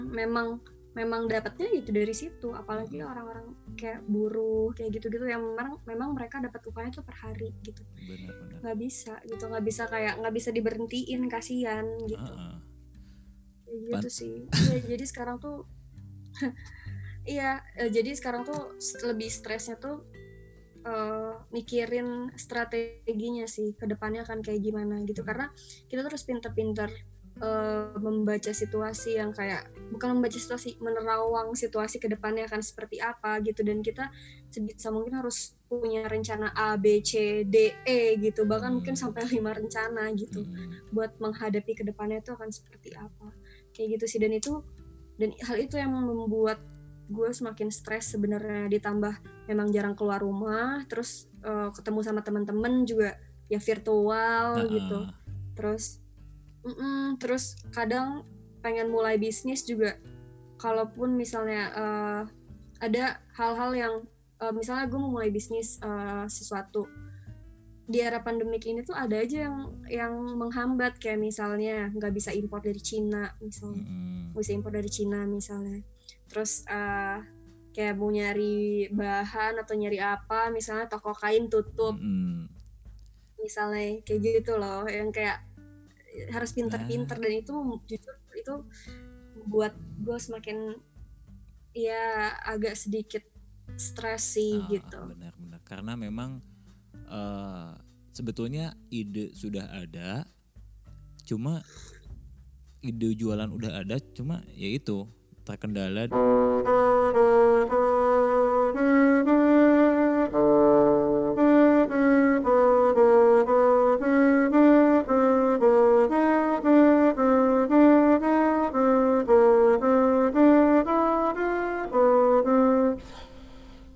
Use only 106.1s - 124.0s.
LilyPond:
\new Staff \with { instrumentName = "bassoon" } { \time 4/4 \tempo 4 = 114 b,4 b4 ais4 b4~ | b4 cis'4 d'2 | d2 d'4 cis'4 | b4 ais4 b4 cis'4 |
d'4 c'4 ais4 dis'4 | d'4 c'4 d'4 dis'4 | c'4 ais4 c'4 d'4 | e'4 f'4 b4 c'4 | }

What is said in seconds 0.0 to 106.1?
memang memang dapatnya gitu dari situ. Apalagi orang-orang kayak buruh kayak gitu-gitu yang memang memang mereka dapat upahnya tuh per hari gitu. Nggak bisa gitu. Nggak bisa kayak nggak bisa diberhentiin kasihan gitu. Heeh. Kayak gitu Pan- sih. Iya, jadi sekarang tuh iya eh, jadi sekarang tuh lebih stresnya tuh eh, mikirin strateginya sih ke depannya akan kayak gimana gitu. Karena kita terus pinter-pinter eh, membaca situasi yang kayak bukan membaca situasi menerawang situasi ke depannya akan seperti apa gitu. Dan kita sebisa mungkin harus punya rencana A B C D E gitu. Bahkan Hmm. mungkin sampai lima rencana gitu Hmm. buat menghadapi ke depannya itu akan seperti apa. Kayak gitu sih. Dan itu dan hal itu yang membuat gue semakin stres sebenarnya. Ditambah memang jarang keluar rumah terus eh, ketemu sama teman-teman juga ya virtual Nah, gitu. Terus mm-mm, terus kadang pengen mulai bisnis juga. Kalaupun misalnya eh, ada hal-hal yang eh, misalnya gue mau mulai bisnis eh, sesuatu di era pandemik ini tuh ada aja yang yang menghambat. Kayak misalnya nggak bisa impor dari Cina misalnya nggak bisa impor dari Cina misalnya. Terus eh, kayak mau nyari bahan atau nyari apa misalnya toko kain tutup. Mm-mm. misalnya kayak gitu loh. Yang kayak harus pinter-pinter. Dan itu jujur itu buat gue semakin ya agak sedikit stres sih Ah, gitu. Benar-benar. Karena memang eh, sebetulnya ide sudah ada, cuma ide jualan udah ada, cuma ya itu terkendala